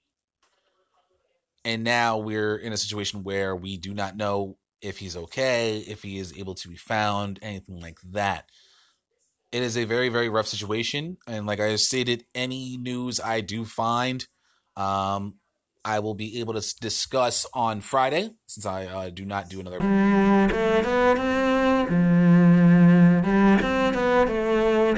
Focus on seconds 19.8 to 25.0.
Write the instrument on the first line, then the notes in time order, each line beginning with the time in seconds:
cello
19.80 G3
20.51 A3
20.83 B3
21.16 C4
21.89 F3
23.23 G3
23.62 C4
23.93 B3
24.27 A3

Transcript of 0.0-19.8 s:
and now we're in a situation where we do not know if he's okay, if he is able to be found, anything like that. It is a very, very rough situation. And like I stated, any news I do find, um, I will be able to discuss on Friday, since I uh, do not do another